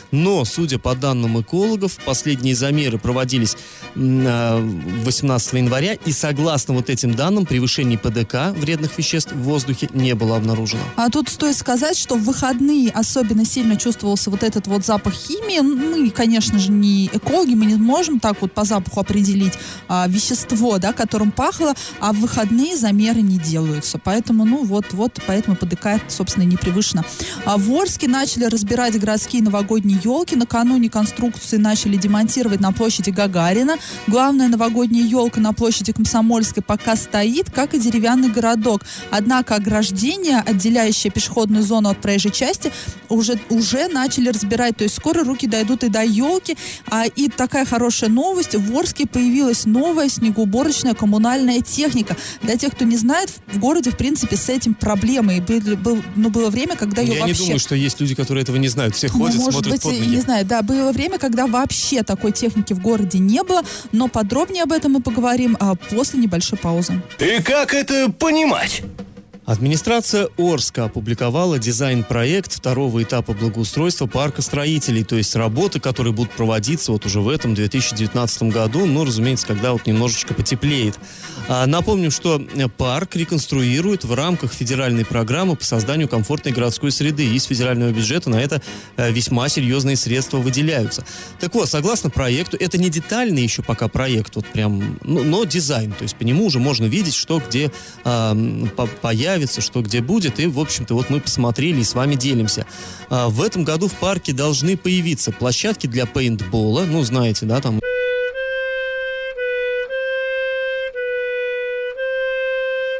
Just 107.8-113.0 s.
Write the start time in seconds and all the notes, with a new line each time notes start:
107.81 B4
108.33 C5
109.35 B4
109.88 C5
110.93 B4
111.95 C5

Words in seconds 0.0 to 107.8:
Но, судя по данным экологов. Последние замеры проводились 18 января, и согласно вот этим данным, превышений ПДК вредных веществ в воздухе не было обнаружено. А тут стоит сказать, что в выходные особенно сильно чувствовался вот этот вот запах химии. Мы, конечно же, не экологи, мы не можем так вот по запаху определить а, вещество, да, которым пахло, а в выходные замеры не делаются. Поэтому, ну вот, вот, поэтому ПДК, собственно, не превышено. А в Орске начали разбирать городские новогодние елки. Накануне конструкции конструкции начали демонтировать на площади Гагарина. Главная новогодняя елка на площади Комсомольской пока стоит, как и деревянный городок. Однако ограждение, отделяющее пешеходную зону от проезжей части, уже, уже начали разбирать. То есть скоро руки дойдут и до елки. А, и такая хорошая новость. В Орске появилась новая снегоуборочная коммунальная техника. Для тех, кто не знает, в городе, в принципе, с этим проблемы. И был, был, ну, было время, когда ее Я вообще... не думаю, что есть люди, которые этого не знают. Все Ну, ходят, может смотрят быть, под ноги. не знаю, да, было время, когда вообще такой техники в городе не было, но подробнее об этом мы поговорим а, после небольшой паузы. И как это понимать? Администрация Орска опубликовала дизайн-проект второго этапа благоустройства парка строителей, то есть работы, которые будут проводиться вот уже в этом 2019 году, но, разумеется, когда вот немножечко потеплеет. А, напомним, что э, парк реконструируют в рамках федеральной программы по созданию комфортной городской среды. Из федерального бюджета на это э, весьма серьезные средства выделяются. Так вот, согласно проекту, это не детальный еще пока проект, вот прям, ну, но дизайн, то есть по нему уже можно видеть, что где а, м, появится, что где будет, и, в общем-то, вот мы посмотрели и с вами делимся. А, в этом году в парке должны появиться площадки для пейнтбола, ну, знаете, да, там